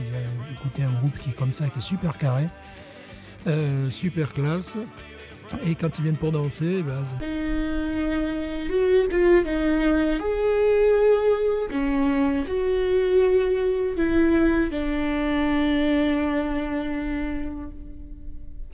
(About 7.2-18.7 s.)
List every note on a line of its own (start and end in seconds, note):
7.20 8.69 D#4
8.69 9.06 F#4
9.11 9.45 F4
9.45 10.19 D#4
10.19 11.69 G#4
11.70 12.45 C#4
12.47 13.96 F#4
13.96 14.70 E4
14.70 17.70 D4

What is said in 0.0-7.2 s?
ils viennent écouter un groupe qui est comme ça, qui est super carré, euh, super classe. Et quand ils viennent pour danser, ben,